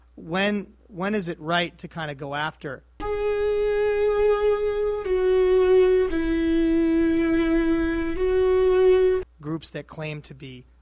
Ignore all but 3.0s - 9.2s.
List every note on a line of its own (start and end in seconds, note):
3.00 5.05 G#4
5.05 6.08 F#4
6.10 8.16 E4
8.16 9.19 F#4